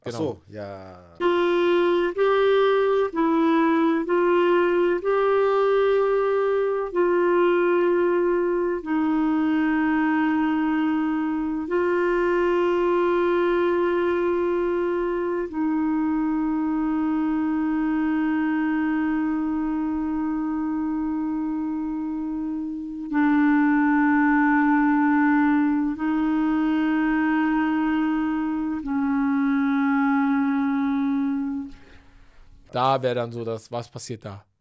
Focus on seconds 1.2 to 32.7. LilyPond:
\new Staff \with { instrumentName = "clarinet" } { \time 4/4 \tempo 4 = 63 f'4 g'4 e'4 f'4 | g'2 f'2 | dis'2. f'4~ | f'2. dis'4~ |
dis'1~ | dis'2. d'4~ | d'2 dis'2~ | dis'4 cis'2. | }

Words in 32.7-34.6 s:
Da wäre dann so das, was passiert da?